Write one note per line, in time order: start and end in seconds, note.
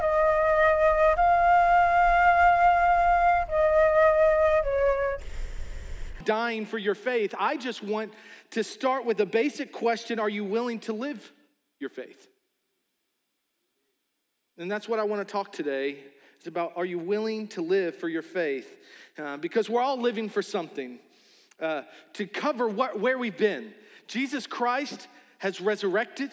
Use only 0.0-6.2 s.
0.00 1.15 D#5
1.16 3.46 F5
3.47 4.63 D#5
4.63 5.20 C#5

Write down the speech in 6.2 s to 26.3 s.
dying for your faith, I just want to start with a basic question Are you willing to live your faith? And that's what I want to talk today. It's about are you willing to live for your faith? Uh, because we're all living for something. Uh, to cover what, where we've been, Jesus Christ has resurrected